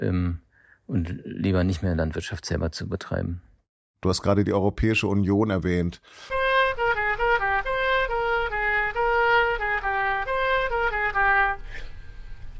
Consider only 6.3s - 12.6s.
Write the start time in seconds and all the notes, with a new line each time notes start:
6.30 C5
6.77 A#4
6.95 G#4
7.18 A#4
7.39 G4
7.65 C5
8.08 A#4
8.50 G#4
8.94 A#4
9.59 G#4
9.82 G4
10.26 C5
10.70 A#4
10.91 G#4
11.13 G4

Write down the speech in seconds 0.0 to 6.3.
ähm, und lieber nicht mehr Landwirtschaft selber zu betreiben. Du hast gerade die Europäische Union erwähnt.